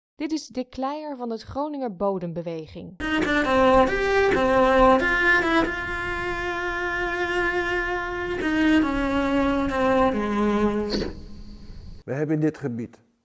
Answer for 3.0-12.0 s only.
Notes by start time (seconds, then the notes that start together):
3.00 D#4
3.25 D4
3.45 C4
3.87 G4
4.35 C4
5.00 F4
5.42 E4
5.65 F4
8.41 D#4
8.82 C#4
9.69 C4
10.12 G#3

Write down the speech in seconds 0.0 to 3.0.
Dit is de kleier van het Groninger bodembeweging.